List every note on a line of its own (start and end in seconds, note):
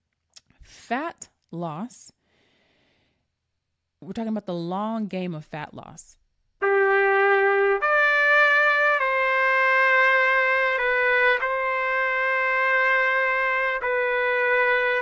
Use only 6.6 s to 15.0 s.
6.62 7.81 G4
7.81 8.99 D5
8.99 10.78 C5
10.78 11.38 B4
11.41 13.81 C5
13.82 15.02 B4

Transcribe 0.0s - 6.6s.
Fat loss. We're talking about the long game of fat loss.